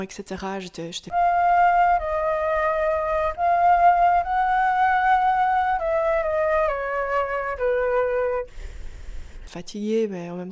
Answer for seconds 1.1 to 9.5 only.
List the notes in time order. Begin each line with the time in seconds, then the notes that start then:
1.10 F5
1.99 D#5
3.36 F5
4.23 F#5
5.79 E5
6.23 D#5
6.68 C#5
7.57 B4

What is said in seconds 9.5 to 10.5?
fatiguée, mais en même